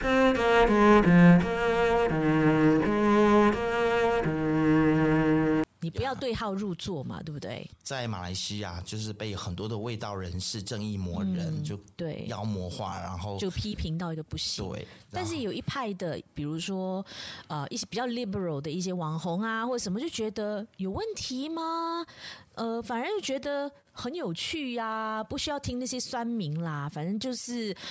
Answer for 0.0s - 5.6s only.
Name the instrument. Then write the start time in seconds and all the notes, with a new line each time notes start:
cello
0.02 C4
0.35 A#3
0.67 G#3
1.05 F3
1.41 A#3
2.10 D#3
2.85 G#3
3.53 A#3
4.24 D#3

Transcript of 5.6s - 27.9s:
你不要对号入座嘛，对不对？在马来西亚，就是被很多的味道人士、正义魔人就对妖魔化，然后就批评到一个不行。对，但是有一派的，比如说 呃一些比较 liberal 的一些网红啊，或者什么，就觉得有问题吗？呃，反而就觉得很有趣呀、啊，不需要听那些酸民啦，反正就是